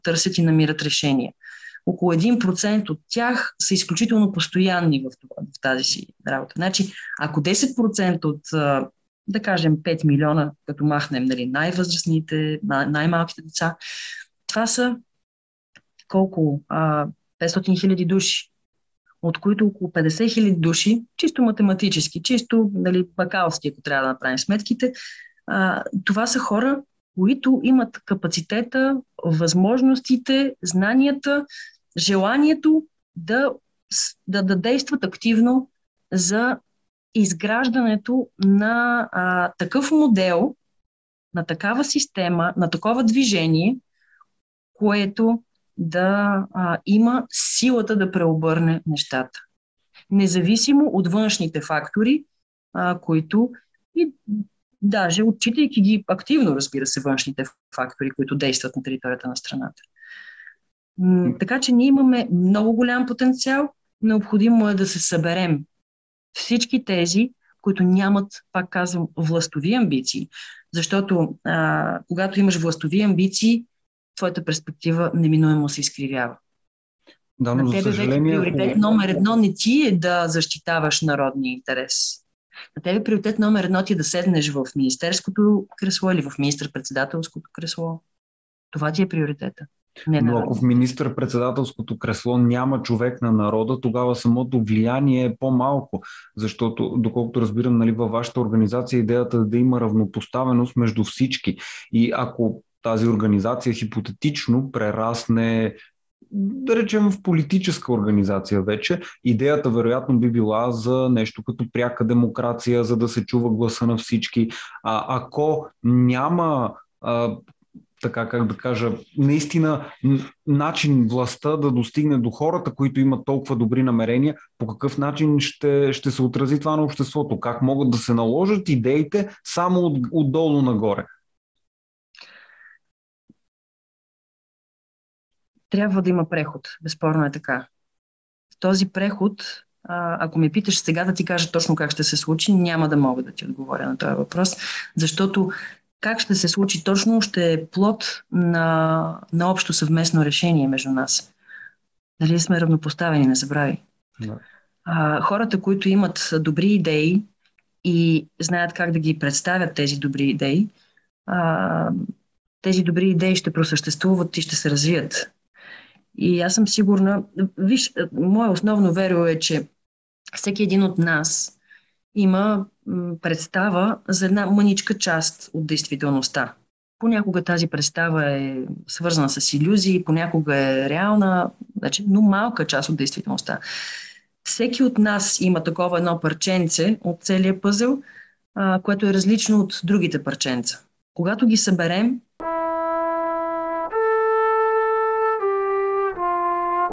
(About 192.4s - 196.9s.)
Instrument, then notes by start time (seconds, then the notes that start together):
trombone
192.40 E4
193.91 A4
195.39 G4
196.15 F4